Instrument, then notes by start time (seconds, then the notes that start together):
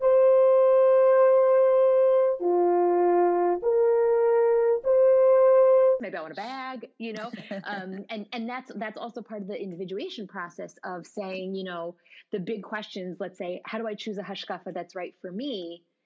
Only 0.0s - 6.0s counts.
horn
0.00 C5
2.39 F4
3.62 A#4
4.84 C5